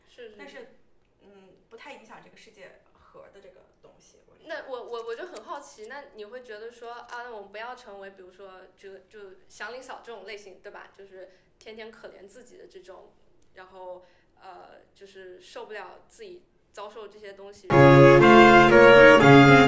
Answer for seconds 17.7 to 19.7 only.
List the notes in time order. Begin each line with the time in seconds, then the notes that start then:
17.70 C#3 F4 G#4 C#5
18.19 A3 C5 F5
18.70 A#3 A#4 C#5
18.95 D#4
19.19 C#3 C#4 G#4 F5
19.47 C4